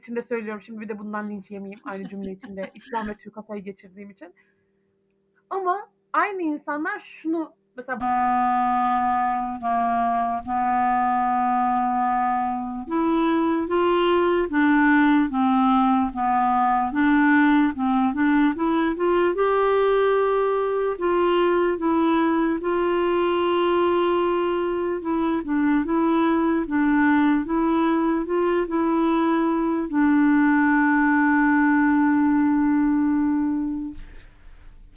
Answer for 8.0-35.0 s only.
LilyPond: \new Staff \with { instrumentName = "clarinet" } { \time 4/4 \tempo 4 = 74 b2 ais4 b4~ | b2 e'4 f'4 | d'4 c'4 b4 d'4 | c'8 d'8 e'8 f'8 g'2 |
f'4 e'4 f'2~ | f'4 e'8 d'8 e'4 d'4 | e'4 f'8 e'4. d'4~ | d'1 | }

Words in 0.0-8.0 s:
içinde söylüyorum. Şimdi bir de bundan linç yemeyeyim aynı cümle içinde İslam ve TÜKK'yı geçirdiğim için. Ama aynı insanlar şunu mesela